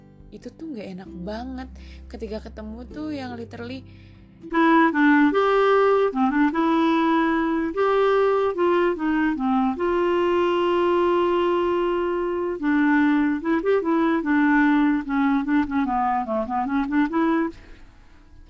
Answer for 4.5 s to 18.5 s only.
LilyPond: \new Staff \with { instrumentName = "clarinet" } { \time 4/4 \tempo 4 = 148 e'4 d'4 g'2 | c'8 d'8 e'2. | g'2 f'4 dis'4 | c'4 f'2.~ |
f'1 | d'2 e'8 g'8 e'4 | d'2 cis'4 d'8 cis'8 | b4 a8 b8 cis'8 d'8 e'4 | }